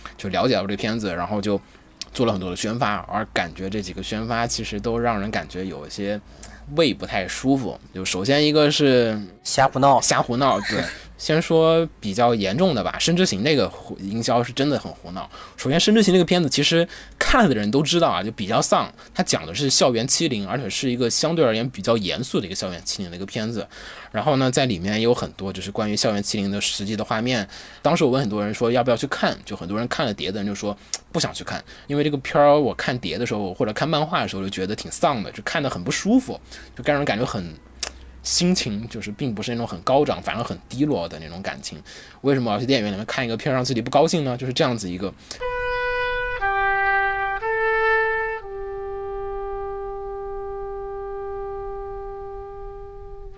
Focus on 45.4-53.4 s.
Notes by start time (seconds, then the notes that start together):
45.40 B4
46.40 G4
47.41 A4
48.41 G4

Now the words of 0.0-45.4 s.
就了解到这片子，然后就做了很多的宣发，而感觉这几个宣发其实都让人感觉有一些胃不太舒服。就首先一个是瞎胡闹。瞎胡闹，对，先说比较严重的吧，《深之行》那个营销是真的很胡闹。首先，《深之行》这个片子其实看的人都知道啊，就比较丧。它讲的是校园欺凌，而且是一个相对而言比较严肃的一个校园欺凌的一个片子。然后呢，在里面有很多就是关于校园欺凌的实际的画面。当时我问很多人说要不要去看，就很多人看了碟的人就说不想去看，因为这个片儿我看碟的时候或者看漫画的时候就觉得挺丧的，就看得很不舒服，就让人感觉很。心情就是并不是那种很高涨，反而很低落的那种感情。为什么要去电影院里面看一个片让自己不高兴呢？就是这样子一个